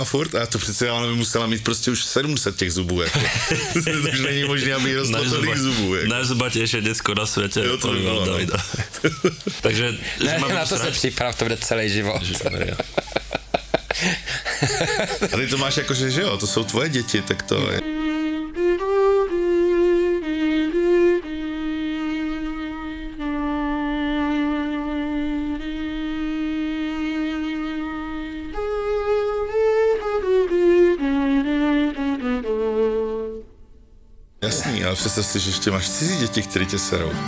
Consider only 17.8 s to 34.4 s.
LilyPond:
\new Staff \with { instrumentName = "viola" } { \time 4/4 \tempo 4 = 123 dis'4. f'8 g'4 f'4~ | f'4 dis'4 f'4 dis'4~ | dis'2. d'4~ | d'1 |
dis'1~ | dis'2 gis'2 | a'4 gis'8 fis'8 f'4 cis'4 | d'4 cis'8 b8 a2 | }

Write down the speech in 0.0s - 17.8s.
furt, a to přece já nevím, musela mít prostě už 700 těch zubů, jako. to už není možné, aby jí rostlo tolik zubů, jako. Najzubatejšie decko na svete. Jo, to by bylo, no. Davida. Takže, že Ne, na to se připrav, to bude celý život. A ty to máš jako, že, že jo, to jsou tvoje děti, tak to je